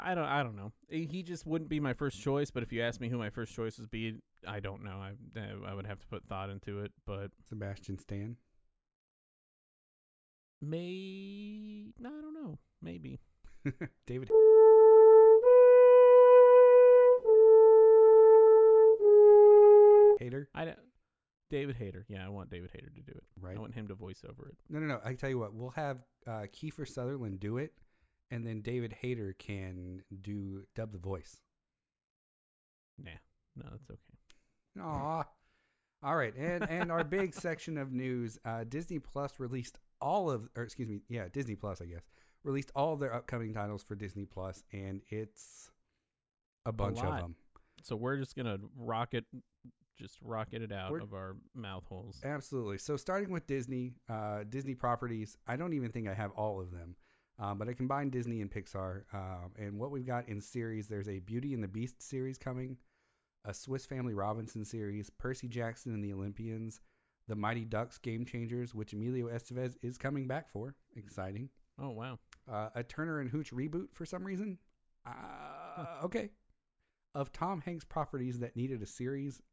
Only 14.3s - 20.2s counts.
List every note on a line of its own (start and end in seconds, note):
14.30 15.42 A4
15.42 17.18 B4
17.24 18.99 A4
18.99 20.17 G#4